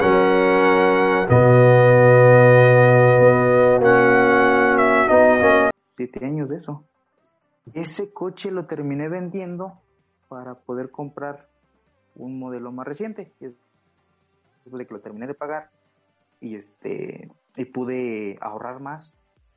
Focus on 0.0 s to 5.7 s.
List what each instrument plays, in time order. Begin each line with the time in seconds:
0.00 tuba F#3, trombone C#4, horn A#4, trumpet F#5
1.28 tuba B2, trombone B3, horn F#4, trumpet D#5
3.18 tuba B3
3.78 tuba A#3, trombone C#4, trumpet F#5
4.77 trumpet E5
5.07 tuba B3, trombone D#4, trumpet D#5
5.40 tuba A#3, trombone C#4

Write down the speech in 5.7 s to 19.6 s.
siete años de eso. Ese coche lo terminé vendiendo para poder comprar un modelo más reciente. Después de que lo terminé de pagar y este y pude ahorrar más.